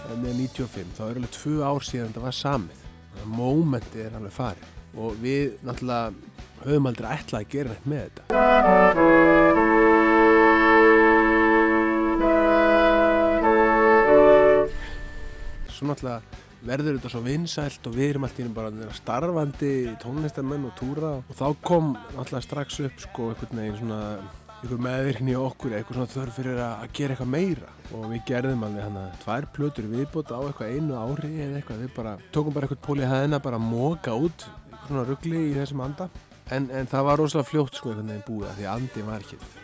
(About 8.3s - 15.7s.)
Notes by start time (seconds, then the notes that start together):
8.30 G#3 B3 B4 E5
8.61 F#3 A4 D5
8.93 E3 E4 G#4 C#5
9.25 D5
9.53 A3 A4 C#5
12.18 G#3 B4 E5
13.40 A3 A4 C#5
14.04 D3 F#4 D5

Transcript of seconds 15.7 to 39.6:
Svo náttúrulega verður þetta svo vinsælt og við erum alltaf bara starfandi tónlistarmenn og túra. Og þá kom náttúrulega strax upp sko einhvern veginn svona einhver meðvirkni okkur, eitthvað svona þörf fyrir að að gera eitthvað meira. Og við gerðum alveg hann að tvær plötur viðbót á eitthvað einu ári eða eitthvað, við bara tókum bara eitthvað pól í hæðina bara að móka út svona ruggli í þessum anda. En, en það var rosalega fljótt sko einhvern veginn búið af því andi var ekki